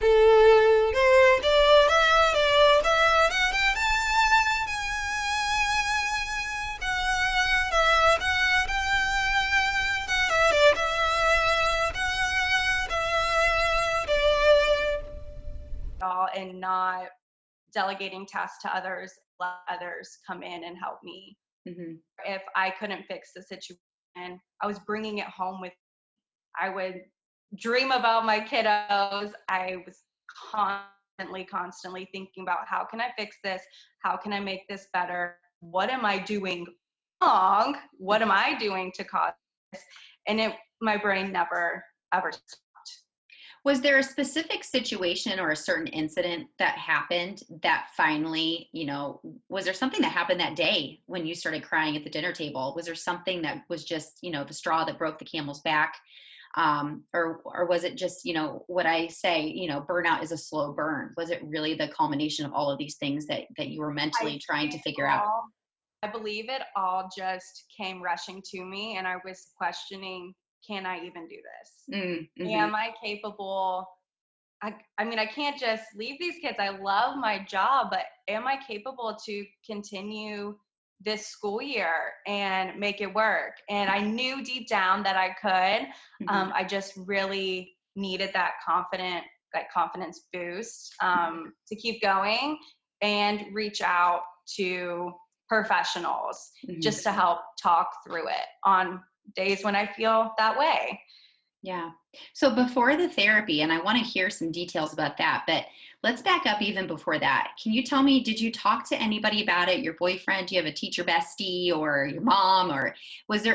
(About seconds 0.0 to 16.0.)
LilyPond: \new Staff \with { instrumentName = "violin" } { \time 4/4 \tempo 4 = 128 a'2 c''4 d''4 | e''4 d''4 e''4 fis''8 g''8 | a''2 gis''2~ | gis''2~ gis''8 fis''4.~ |
fis''8 e''4 fis''4 g''4.~ | g''4. fis''8 e''8 d''8 e''4~ | e''4. fis''2 e''8~ | e''2 d''2 | }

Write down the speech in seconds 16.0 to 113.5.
all and not delegating tasks to others let others come in and help me. Mm-hmm. If I couldn't fix the situation, I was bringing it home with. I would dream about my kiddos. I was constantly, constantly thinking about how can I fix this? How can I make this better? What am I doing wrong? What am I doing to cause this? And it, my brain never ever was there a specific situation or a certain incident that happened that finally, you know, was there something that happened that day when you started crying at the dinner table? Was there something that was just, you know, the straw that broke the camel's back? Um, or or was it just, you know, what I say, you know, burnout is a slow burn? Was it really the culmination of all of these things that that you were mentally I trying to figure all, out? I believe it all just came rushing to me, and I was questioning can I even do this? Mm-hmm. Am I capable? I, I mean, I can't just leave these kids. I love my job, but am I capable to continue this school year and make it work? And I knew deep down that I could. Mm-hmm. Um, I just really needed that confident, that confidence boost um, to keep going and reach out to professionals mm-hmm. just to help talk through it on days when I feel that way. Yeah. So before the therapy, and I want to hear some details about that, but let's back up even before that. Can you tell me, did you talk to anybody about it? Your boyfriend? Do you have a teacher bestie or your mom? Or was there